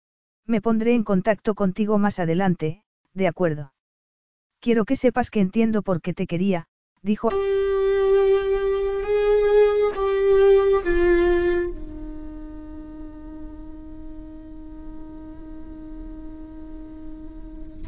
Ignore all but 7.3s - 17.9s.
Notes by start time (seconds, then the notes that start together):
7.30 G4
9.03 G#4
9.95 G4
10.83 F4
11.70 D#4